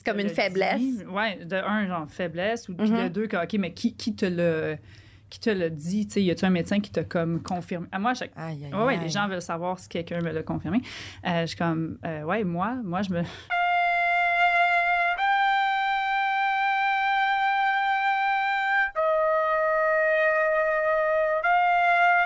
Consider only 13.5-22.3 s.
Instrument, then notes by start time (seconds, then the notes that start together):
trumpet
13.50 F5
15.17 G5
18.95 D#5
21.43 F5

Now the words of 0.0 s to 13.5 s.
C'est comme te une le faiblesse. dit? Ouais, de un, genre faiblesse, ou puis Mhm. de deux, que, OK, mais qui, qui te l'a. Qui te l'a dit, tu sais, y a-tu un médecin qui t'a comme confirmé? À moi, chaque Aïe, aïe, Ouais, ouais, aïe. les gens veulent savoir si quelqu'un me l'a confirmé. Euh, je suis comme, euh, ouais, moi, moi, je me.